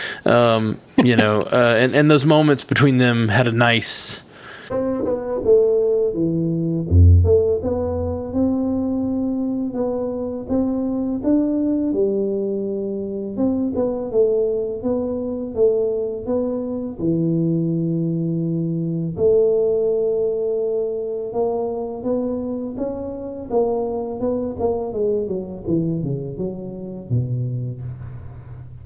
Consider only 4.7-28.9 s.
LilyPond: \new Staff \with { instrumentName = "tuba" } { \time 4/4 \tempo 4 = 83 c'8 b8 a4 e4 f,8 a8 | b4 c'2 b4 | c'4 d'4 g2 | c'8 b8 a4 b4 a4 |
b4 e2. | a2. ais4 | b4 cis'4 ais4 b8 ais8 | gis8 fis8 e8 cis8 fis4 b,4 | }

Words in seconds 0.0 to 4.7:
um, you know, uh, and and those moments between them had a nice